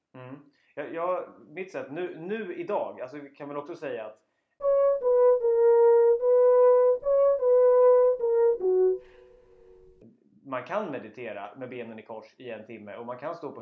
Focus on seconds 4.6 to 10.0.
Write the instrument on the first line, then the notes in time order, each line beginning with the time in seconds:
horn
4.60 C#5
5.01 B4
5.40 A#4
6.19 B4
7.02 C#5
7.38 B4
8.19 A#4
8.60 F#4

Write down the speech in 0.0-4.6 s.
Mm. Jag, jag, mitt sätt nu, nu idag, alltså vi kan väl också säga att